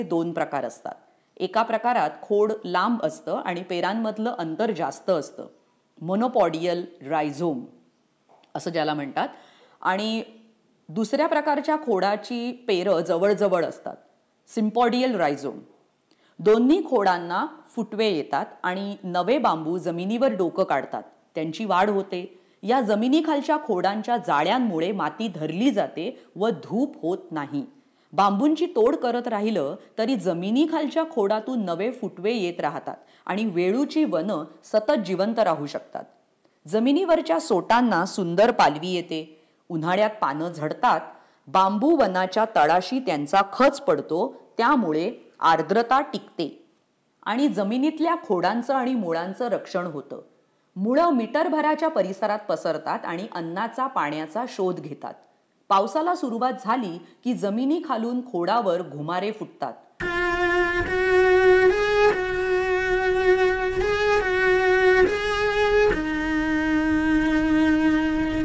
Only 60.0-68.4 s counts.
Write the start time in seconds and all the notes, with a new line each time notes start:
60.01 F4
60.86 F#4
61.69 G#4
62.12 F#4
63.81 G#4
64.20 F#4
65.06 G#4
65.93 D#4